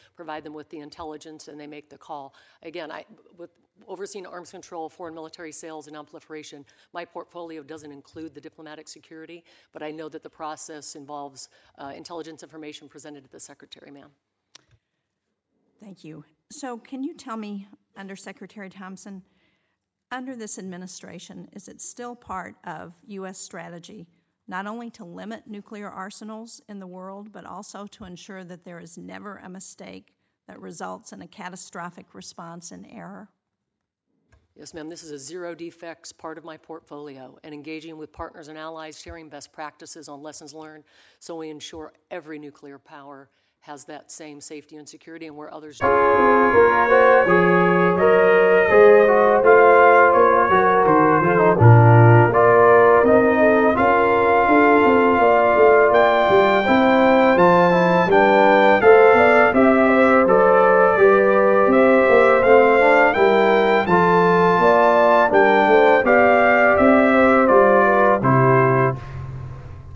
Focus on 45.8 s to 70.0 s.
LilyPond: <<
  \new Staff \with { instrumentName = "trumpet" } { \time 4/4 \tempo 4 = 83 cis''2. dis''4~ | dis''4 f''4 cis''4 c''4 | ais'4 d''4 dis''4 f''4~ | f''2 g''2 |
a''4 g''4 f''4 e''4 | d''2 e''4 f''4 | g''4 a''2 g''4 | f''4 e''4 d''4 c''4 | }
  \new Staff \with { instrumentName = "horn" } { \time 4/4 gis'4 ais'8 c''8 cis''2 | c''2~ c''8 ais'4 a'8 | f'4 ais'4. a'8 ais'4 | a'4 d''2 c''4~ |
c''4 b'4 c''8 d''8 e''8 c''8~ | c''4 b'4 c''2 | ais'4 a'4 d''4 ais'8 c''8 | d''4. c''4 b'8 g'4 | }
  \new Staff \with { instrumentName = "trombone" } { \time 4/4 f'4. fis'8 gis'4 ais'4 | gis'8 fis'8 f'4. fis'4 f'16 dis'16 | d'4 f'4 dis'4 f'4~ | f'2. e'4 |
f'8 e'8 d'4 a'4 g'4 | a'4 g'2 c'8 d'8 | e'4 f'2 d'4 | g'2 f'4 e'4 | }
  \new Staff \with { instrumentName = "tuba" } { \time 4/4 cis'8 c'8 ais4 f4 fis4 | gis4 a4 ais8 fis8 dis8 f8 | ais,4 ais4 c'4 cis'4 | d'8 c'8 ais8 a8 ais8 g8 c'4 |
f4 g4 a8 b8 c'4 | fis4 g4 c'8 ais8 a4 | g4 f4 ais4 g8 a8 | b4 c'4 g4 c4 | }
>>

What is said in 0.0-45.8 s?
provide them with the intelligence, and they make the call. Again, I, with overseeing arms control, foreign military sales, and nonproliferation, my portfolio doesn't include the diplomatic security, but I know that the process involves uh, intelligence information presented to the secretary, ma'am. Thank you. So, can you tell me, Undersecretary Thompson, under this administration, is it still part of U.S. strategy not only to limit nuclear arsenals in the world, but also to ensure that there is never a mistake that results in a catastrophic response and error? Yes, ma'am. This is a zero defects part of my portfolio and engaging with partners and allies, sharing best practices on lessons learned so we ensure every nuclear power has that same safety and security and where others